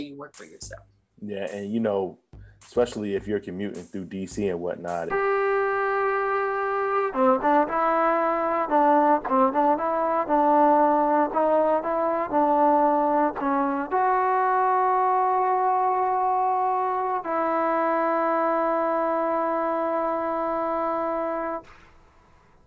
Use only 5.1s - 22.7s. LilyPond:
\new Staff \with { instrumentName = "trombone" } { \time 4/4 \tempo 4 = 116 g'1 | c'8 d'8 e'2 d'4 | c'8 d'8 e'4 d'2 | dis'4 e'4 d'2 |
cis'4 fis'2.~ | fis'2.~ fis'8 e'8~ | e'1~ | e'1 | }